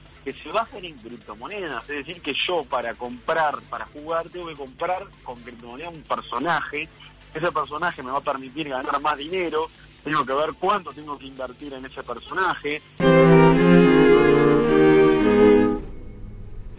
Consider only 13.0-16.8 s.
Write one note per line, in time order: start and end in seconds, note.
13.00 13.58 E3
13.00 14.10 C4
13.00 13.56 G4
13.00 13.28 C5
13.30 13.54 A#4
13.54 13.84 F3
13.54 14.66 F4
13.54 14.64 G#4
13.84 14.11 D#3
14.10 14.63 D3
14.10 15.20 A#3
14.63 15.18 D#3
14.63 15.78 D#4
14.63 15.23 G4
15.18 15.73 G#2
15.18 15.77 B3
15.18 15.78 G#4